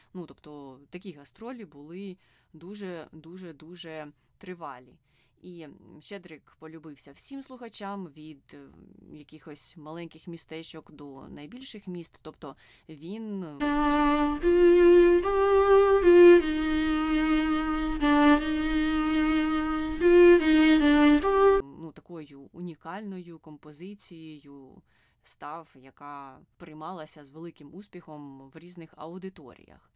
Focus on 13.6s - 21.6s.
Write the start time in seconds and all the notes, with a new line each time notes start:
13.60 D4
14.42 F4
15.23 G4
16.02 F4
16.40 D#4
18.00 D4
18.39 D#4
20.01 F4
20.39 D#4
20.79 D4
21.22 G4